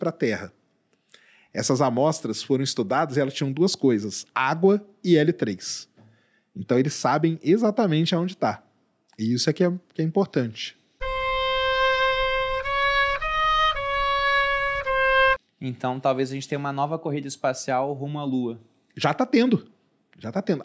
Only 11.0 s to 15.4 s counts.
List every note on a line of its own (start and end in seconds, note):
11.01 12.63 C5
12.63 13.18 C#5
13.20 13.74 D#5
13.74 14.84 C#5
14.85 15.36 C5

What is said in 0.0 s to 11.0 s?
para a Terra. Essas amostras foram estudadas e elas tinham duas coisas: água e L3. Então eles sabem exatamente aonde está. E isso é que é, que é importante.